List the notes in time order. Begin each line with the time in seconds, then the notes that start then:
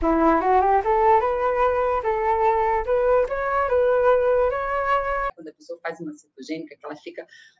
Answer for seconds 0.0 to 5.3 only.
0.02 E4
0.40 F#4
0.61 G4
0.84 A4
1.20 B4
2.03 A4
2.85 B4
3.29 C#5
3.68 B4
4.50 C#5